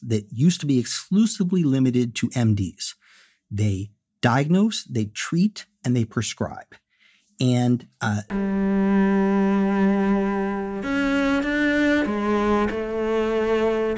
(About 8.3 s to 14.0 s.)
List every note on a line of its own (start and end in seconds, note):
8.30 10.83 G3
10.83 11.43 C#4
11.43 12.05 D4
12.05 12.68 G#3
12.70 13.96 A3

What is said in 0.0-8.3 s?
that used to be exclusively limited to MDs. They diagnose, they treat, and they prescribe. And uh,